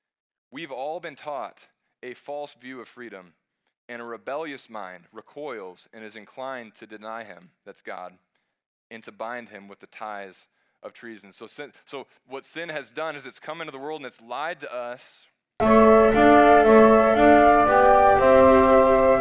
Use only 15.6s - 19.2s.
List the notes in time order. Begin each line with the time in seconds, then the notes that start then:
15.60 A3 A4 C#5 E5
16.13 D4 D5 F5
16.64 A3 C#5 E5
17.14 D4 D5 F5
17.66 B3 G4 G5
18.18 C4 C5 E5